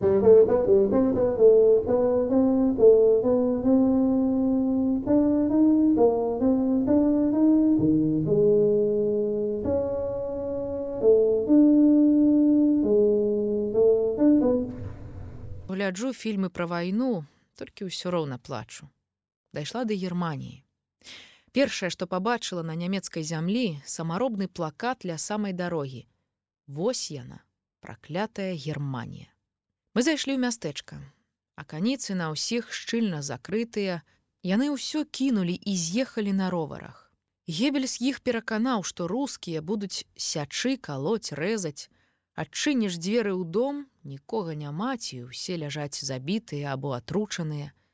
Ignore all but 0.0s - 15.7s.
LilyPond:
\new Staff \with { instrumentName = "tuba" } { \time 4/4 \tempo 4 = 131 g8 a8 b8 g8 c'8 b8 a4 | b4 c'4 a4 b4 | c'2. d'4 | dis'4 ais4 c'4 d'4 |
dis'4 dis4 gis2~ | gis4 cis'2. | a4 d'2. | gis2 a4 d'8 b8 | }